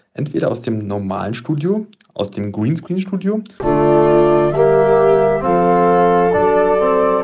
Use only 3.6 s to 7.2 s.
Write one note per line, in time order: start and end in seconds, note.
3.60 4.52 D3
3.60 4.51 A3
3.60 4.53 F4
3.60 4.51 D5
4.51 5.43 G3
4.51 5.39 A#3
4.51 5.44 G4
4.51 5.42 E5
5.39 6.34 F3
5.39 6.30 C4
5.39 7.23 A4
5.39 6.32 F5
6.32 7.23 F#3
6.32 6.78 D4
6.32 7.23 D5
6.79 7.23 C4